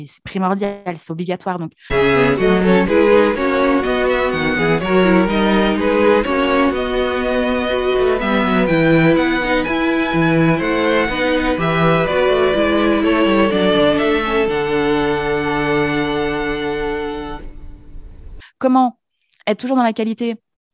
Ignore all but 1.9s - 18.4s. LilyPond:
<<
  \new Staff \with { instrumentName = "violin" } { \time 4/4 \tempo 4 = 124 e''4 dis''8 cis''8 b'4 cis''4 | dis''8 e''8 fis''4 cis''4 dis''4 | b'4 cis''4 dis''2~ | dis''4 e''4 g''4 fis''4 |
gis''2 fis''2 | e''4 d''2 cis''4 | d''4 e''4 fis''2~ | fis''1 | }
  \new Staff \with { instrumentName = "violin" } { \time 4/4 gis'4 fis'8 a'8 gis'4 fis'4~ | fis'4. gis'8 ais'2 | gis'4 fis'2. | b'1~ |
b'2 c''4 b'4~ | b'2. a'4~ | a'1~ | a'1 | }
  \new Staff \with { instrumentName = "viola" } { \time 4/4 cis'8 b8 a8 cis'8 e'8 dis'8 cis'4 | b2 fis'8 e'8 dis'4~ | dis'4 cis'4 b2 | fis'4 b4 e'4. dis'8 |
e'2. dis'4 | g'4 fis'4 e'2 | d'4. cis'8 d'2~ | d'1 | }
  \new Staff \with { instrumentName = "cello" } { \time 4/4 cis4 fis4 gis4 ais4 | b4 dis8 e8 fis4 g4 | gis4 ais4 b2~ | b8 a8 g8 fis8 e4 b4 |
e'4 e4 a4 b4 | e4 b8 a8 gis4 a8 g8 | fis8 d8 a4 d2~ | d1 | }
>>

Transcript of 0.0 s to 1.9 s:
primordial, c'est obligatoire. Donc,